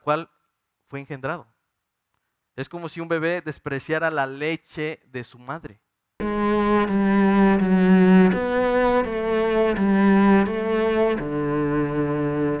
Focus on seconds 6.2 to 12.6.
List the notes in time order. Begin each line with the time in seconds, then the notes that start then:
6.20 G#3
6.88 G3
7.60 F#3
8.33 B3
9.04 A3
9.77 G3
10.46 A3
11.19 D3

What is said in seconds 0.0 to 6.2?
cual fue engendrado. Es como si un bebé despreciara la leche de su madre.